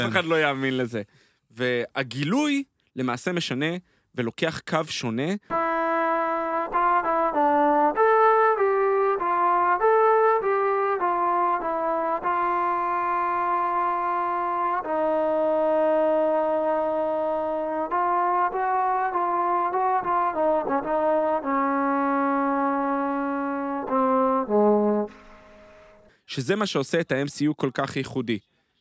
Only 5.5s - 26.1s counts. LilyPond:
\new Staff \with { instrumentName = "trombone" } { \time 4/4 \tempo 4 = 98 e'2 f'8 e'8 d'4 | a'4 g'4 f'4 a'4 | g'4 f'4 e'4 f'4~ | f'2.~ f'16 dis'8.~ |
dis'1~ | dis'16 f'4 fis'4 f'4 fis'8 f'16~ | f'16 dis'8 cis'16 dis'4 cis'2~ | cis'2 c'4 gis4 | }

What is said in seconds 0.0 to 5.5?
אף אחד לא יאמין לזה. והגילוי למעשה משנה ולוקח קו שונה,